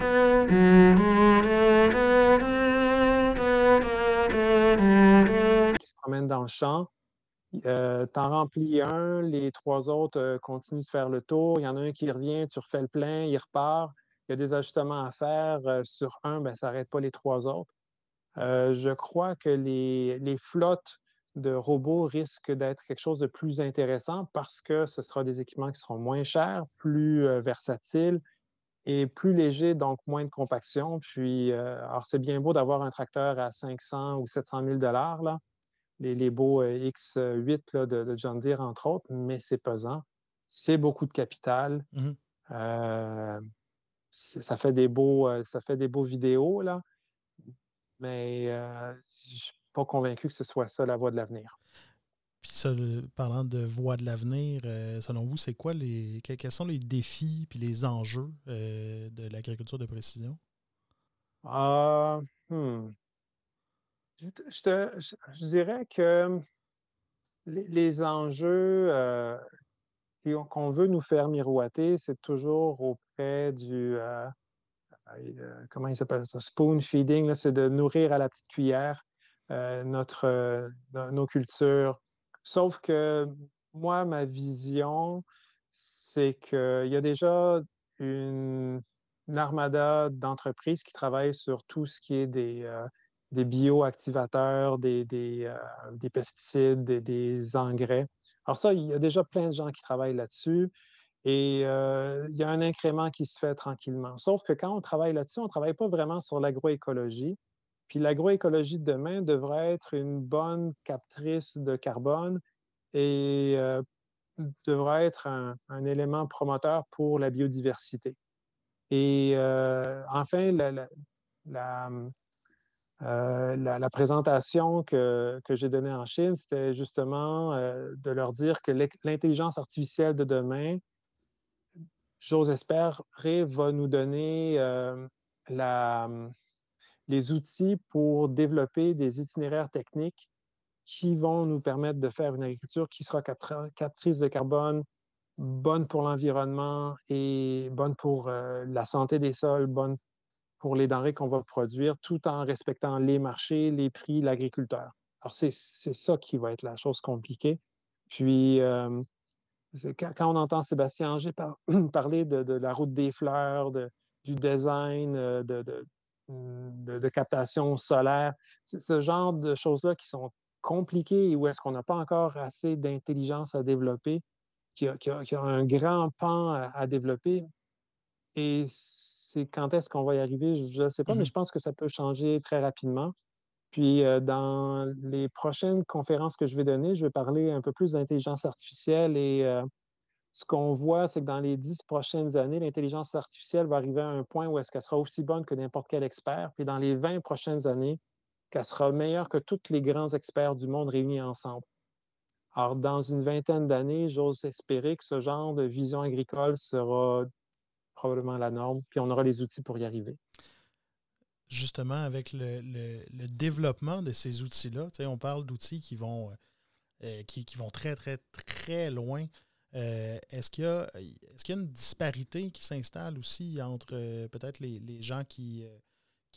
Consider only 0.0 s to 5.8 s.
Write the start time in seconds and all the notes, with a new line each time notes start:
0.00 B3
0.49 F#3
0.97 G#3
1.43 A3
1.92 B3
2.40 C4
3.36 B3
3.82 A#3
4.32 A3
4.78 G3
5.26 A3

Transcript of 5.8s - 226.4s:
qui se promènent dans le champ, euh, T'en remplis un, les trois autres euh, continuent de faire le tour. Il y en a un qui revient, tu refais le plein, il repart. Il y a des ajustements à faire. Euh, sur un, ben, ça n'arrête pas les trois autres. Euh, je crois que les, les, flottes de robots risquent d'être quelque chose de plus intéressant parce que ce sera des équipements qui seront moins chers, plus versatiles et plus léger, donc moins de compaction. Puis, alors c'est bien beau d'avoir un tracteur à 500 ou 700 000 là, les, les beaux X8 de, John Deere, entre autres, mais c'est pesant. C'est beaucoup de capital. Mm-hmm. ça fait des beaux, ça fait des beaux vidéos, là. Mais je ne suis pas convaincu que ce soit ça la voie de l'avenir. Puis parlant de voie de l'avenir, euh, selon vous, c'est quoi les. Quels sont les défis puis les enjeux euh, de l'agriculture de précision? Ah, hmm. je, dirais que les, enjeux euh, qu'on veut nous faire miroiter, c'est toujours auprès du. comment il s'appelle ça? Spoon feeding, c'est de nourrir à la petite cuillère notre, nos cultures Sauf que moi, ma vision, c'est qu'il y a déjà une, armada d'entreprises qui travaillent sur tout ce qui est des, euh, bioactivateurs, des, euh, pesticides, des, engrais. Alors ça, il y a déjà plein de gens qui travaillent là-dessus et euh, il y a un incrément qui se fait tranquillement. Sauf que quand on travaille là-dessus, on ne travaille pas vraiment sur l'agroécologie. Puis l'agroécologie de demain devrait être une bonne captrice de carbone et euh, devrait être un, élément promoteur pour la biodiversité. Et euh, enfin, la, euh, présentation que, j'ai donnée en Chine, c'était justement de leur dire que l'intelligence artificielle de demain, j'ose espérer, va nous donner la, les outils pour développer des itinéraires techniques qui vont nous permettre de faire une agriculture qui sera captrice de carbone, bonne pour l'environnement et bonne pour euh, la santé des sols, bonne pour les denrées qu'on va produire, tout en respectant les marchés, les prix, l'agriculteur. Alors, c'est ça qui va être la chose compliquée. Puis, euh, quand, on entend Sébastien Anger parler de, la route des fleurs, du design, euh, de, de, captation solaire. C'est ce genre de choses-là qui sont compliquées et où est-ce qu'on n'a pas encore assez d'intelligence à développer, qui a, un grand pan à, développer. Et c'est quand est-ce qu'on va y arriver, je ne sais pas, mais mm-hmm. je pense que ça peut changer très rapidement. Puis euh, dans les prochaines conférences que je vais donner, je vais parler un peu plus d'intelligence artificielle et euh, ce qu'on voit, c'est que dans les dix prochaines années, l'intelligence artificielle va arriver à un point où est-ce qu'elle sera aussi bonne que n'importe quel expert. Puis dans les 20 prochaines années, qu'elle sera meilleure que tous les grands experts du monde réunis ensemble. Alors, dans une vingtaine d'années, j'ose espérer que ce genre de vision agricole sera probablement la norme, puis on aura les outils pour y arriver. Justement, avec le, développement de ces outils-là, on parle d'outils qui vont, euh, qui, vont très, très, très loin euh, est-ce qu'il y, a, une disparité qui s'installe aussi entre euh, peut-être les, gens qui, euh,